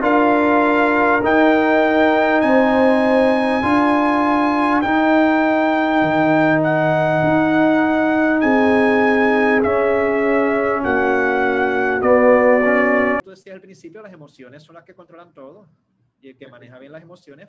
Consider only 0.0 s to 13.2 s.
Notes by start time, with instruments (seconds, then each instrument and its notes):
0.00 tuba D4, trombone F4, horn A#4, trumpet F5
1.23 trombone D#4, tuba D#4, trumpet G5
2.41 tuba C4, horn C5, trumpet G#5
3.62 tuba D4, trombone F4, horn A#4
4.81 trombone D#4, tuba D#4, trumpet G5
6.02 tuba D#3
6.63 trumpet F#5
7.23 tuba D#4
8.40 tuba C4, horn G#4, trumpet G#5
9.62 trombone C#4, tuba C#4, trumpet E5
10.83 tuba A#3, horn F#4, trumpet F#5
12.01 trombone B3, tuba B3, trumpet D5
12.64 trombone C#4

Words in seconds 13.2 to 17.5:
tú decías al principio, las emociones son las que controlan todo. Y el que maneja bien las emociones